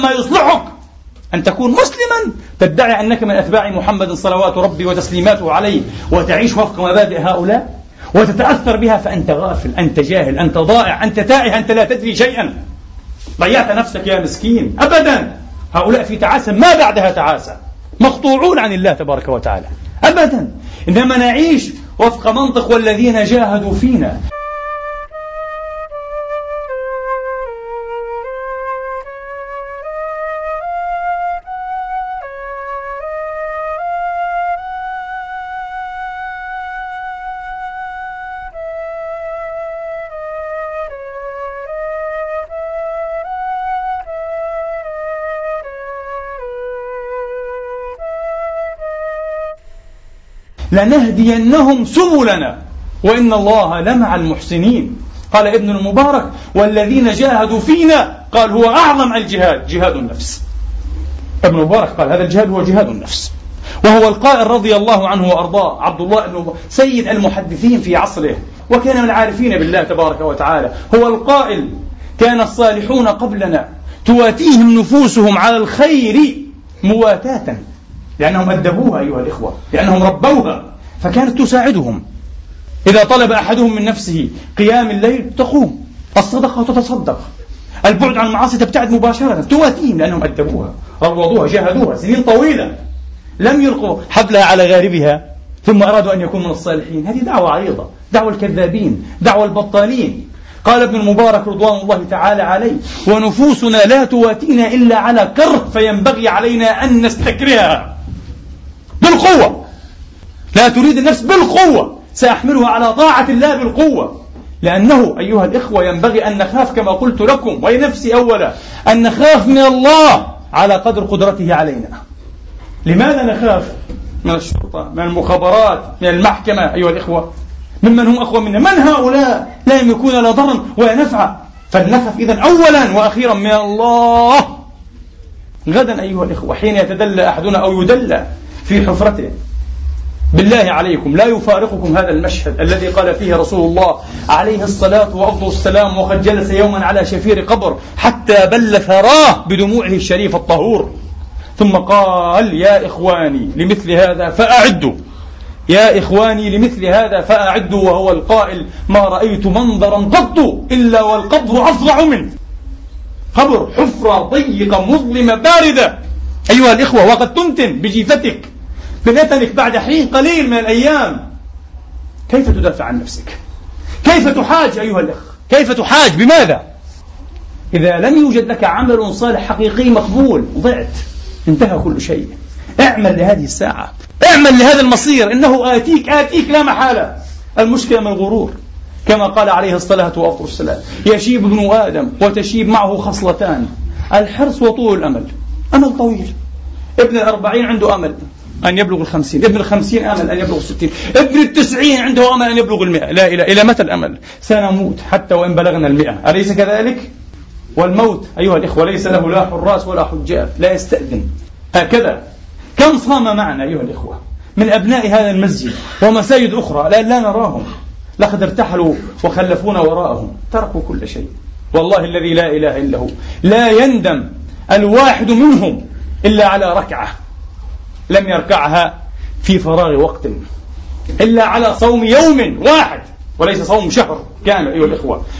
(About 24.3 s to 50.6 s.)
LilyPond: \new Staff \with { instrumentName = "flute" } { \time 4/4 \tempo 4 = 76 d''4 dis''4 d''4 c''4 | ais'4 c''4 cis''4 dis''4 | f''4 fis''4 cis''4 dis''4 | f''4 fis''2.~ |
fis''2 e''2 | dis''4 cis''4 dis''4 e''4 | fis''4 e''4 dis''4 cis''4 | b'2 e''4 dis''4 | }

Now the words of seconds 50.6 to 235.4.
لنهدينهم سبلنا. وإن الله لمع المحسنين. قال ابن المبارك والذين جاهدوا فينا قال هو أعظم الجهاد جهاد النفس. ابن المبارك قال هذا الجهاد هو جهاد النفس. وهو القائل رضي الله عنه وأرضاه عبد الله بن سيد المحدثين في عصره وكان من العارفين بالله تبارك وتعالى. هو القائل كان الصالحون قبلنا تواتيهم نفوسهم على الخير مواتاة لأنهم أدبوها أيها الإخوة لأنهم ربوها فكانت تساعدهم. إذا طلب أحدهم من نفسه قيام الليل تقوم. الصدقة تتصدق. البعد عن المعاصي تبتعد مباشرة. تواتيهم لأنهم أدبوها روضوها جاهدوها سنين طويلة. لم يلقوا حبلها على غاربها ثم أرادوا أن يكونوا من الصالحين. هذه دعوة عريضة دعوة الكذابين دعوة البطالين. قال ابن المبارك رضوان الله تعالى عليه ونفوسنا لا تواتينا إلا على كره فينبغي علينا أن نستكرهها. بالقوة. لا تريد النفس بالقوة. سأحملها على طاعة الله بالقوة. لأنه أيها الإخوة ينبغي أن نخاف كما قلت لكم ولنفسي أولا أن نخاف من الله على قدر قدرته علينا. لماذا نخاف؟ من الشرطة من المخابرات من المحكمة أيها الإخوة. ممن هم أقوى منا. من هؤلاء؟ لا يملكون لا ضرا ولا نفعا. فلنخف إذا أولا وأخيرا من الله. غدا أيها الإخوة حين يتدلى أحدنا أو يدلى في حفرته بالله عليكم لا يفارقكم هذا المشهد الذي قال فيه رسول الله عليه الصلاة وأفضل السلام وقد جلس يوما على شفير قبر حتى بل ثراه بدموعه الشريف الطهور. ثم قال يا إخواني لمثل هذا فأعدوا. يا إخواني لمثل هذا فأعدوا. وهو القائل ما رأيت منظرا قط إلا والقبر أفظع منه. قبر حفرة ضيقة مظلمة باردة. أيها الإخوة وقد تمتن بجيفتك بنتنك بعد حين قليل من الأيام. كيف تدافع عن نفسك؟ كيف تحاج أيها الأخ؟ كيف تحاج؟ بماذا؟ إذا لم يوجد لك عمل صالح حقيقي مقبول ضعت انتهى كل شيء. اعمل لهذه الساعة. اعمل لهذا المصير. إنه آتيك آتيك لا محالة. المشكلة من الغرور. كما قال عليه الصلاة والسلام يشيب ابن آدم وتشيب معه خصلتان. الحرص وطول الأمل. أمل طويل. ابن الأربعين عنده أمل. أن يبلغ الخمسين. ابن الخمسين أمل أن يبلغ الستين. ابن التسعين عنده أمل أن يبلغ المئة. لا إلى إلى متى الأمل؟ سنموت حتى وإن بلغنا المئة. أليس كذلك؟ والموت أيها الإخوة ليس له لا حراس ولا حجاب لا يستأذن. هكذا. كم صام معنا أيها الإخوة؟ من أبناء هذا المسجد ومساجد أخرى لا, لا نراهم. لقد ارتحلوا وخلفونا وراءهم. تركوا كل شيء. والله الذي لا إله إلا هو. لا يندم الواحد منهم إلا على ركعة. لم يركعها في فراغ وقت إلا على صوم يوم واحد وليس صوم شهر كامل أيها الإخوة.